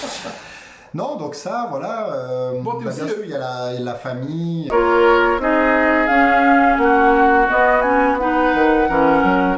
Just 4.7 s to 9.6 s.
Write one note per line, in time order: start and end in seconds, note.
4.70 5.38 A#3
4.70 5.39 F4
4.70 5.40 A#4
4.70 5.40 C#5
5.38 6.07 C4
5.38 6.08 D#4
5.38 6.81 G#4
5.38 6.06 D#5
6.06 7.47 C#4
6.06 6.77 C#4
6.06 6.76 F5
6.77 7.47 A#3
6.77 8.21 F#4
6.77 7.47 F#5
7.47 7.82 B3
7.47 8.54 B3
7.47 7.81 D#5
7.81 8.18 C#4
7.81 8.16 G#5
8.18 8.88 D#4
8.18 8.88 B4
8.18 9.57 F#5
8.54 8.88 D#3
8.88 9.23 E3
8.88 9.57 C#4
8.88 9.57 A#4
9.23 9.57 F#3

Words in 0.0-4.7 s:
Non, donc ça, voilà. euh, Bon, t'es bah, aussi bien sûr, il y a la, la famille.